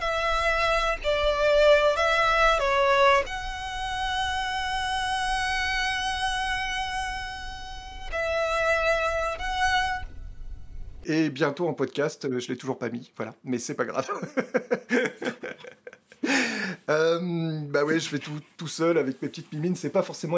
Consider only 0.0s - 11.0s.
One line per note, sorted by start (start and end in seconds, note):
0.00 0.97 E5
1.03 1.96 D5
1.96 2.59 E5
2.59 3.23 C#5
3.26 8.10 F#5
8.12 9.38 E5
9.38 10.03 F#5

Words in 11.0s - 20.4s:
et bientôt en podcast, je l'ai toujours pas mis. Voilà, mais c'est pas grave. euh, bah ouais, je fais tout tout seul avec mes petites mimines, c'est pas forcément